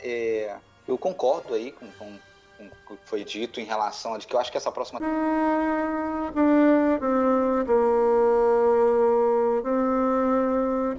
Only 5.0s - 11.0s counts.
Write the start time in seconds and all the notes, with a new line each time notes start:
5.00 D#4
6.34 D4
7.00 C4
7.66 A#3
9.63 C4